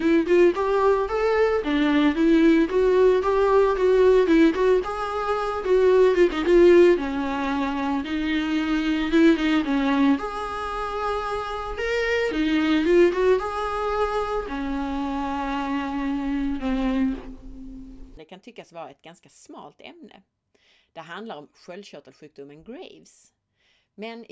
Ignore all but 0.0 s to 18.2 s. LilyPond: \new Staff \with { instrumentName = "viola" } { \time 4/4 \tempo 4 = 112 e'8 f'8 g'4 a'4 d'4 | e'4 fis'4 g'4 fis'4 | e'8 fis'8 gis'4. fis'4 f'16 dis'16 | f'4 cis'2 dis'4~ |
dis'4 e'8 dis'8 cis'4 gis'4~ | gis'2 ais'4 dis'4 | f'8 fis'8 gis'2 cis'4~ | cis'2. c'4 | }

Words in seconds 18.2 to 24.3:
det kan tyckas vara ett ganska smalt ämne. Det handlar om sköldkörtelsjukdomen Graves. Men